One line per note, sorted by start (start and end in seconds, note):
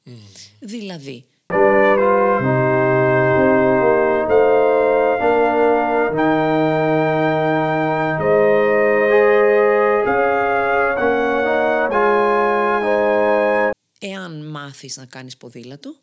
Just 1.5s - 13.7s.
1.50 2.39 G3
1.50 1.98 D4
1.50 2.42 B4
1.50 1.97 D5
1.97 2.43 F4
1.97 4.27 C5
2.39 3.31 C3
2.39 5.19 D#4
2.45 4.27 G4
3.36 3.80 C4
3.80 4.26 A#3
4.27 5.19 A3
4.27 5.20 C5
4.27 6.14 F5
5.19 6.09 A#3
5.19 6.11 D4
5.19 8.19 A#4
6.09 8.17 D#3
6.09 9.09 D#4
6.16 8.19 G5
8.18 10.02 G#3
8.18 10.04 C5
8.18 10.04 D#5
9.09 10.94 G#4
10.05 10.97 C#4
10.05 12.83 C#5
10.05 10.96 F5
10.96 11.89 A#3
10.96 11.44 C#4
10.96 11.88 F#5
11.44 11.90 D#4
11.89 13.73 G#3
11.89 12.82 F4
11.89 13.73 G#5
12.82 13.73 D#4
12.82 13.73 C5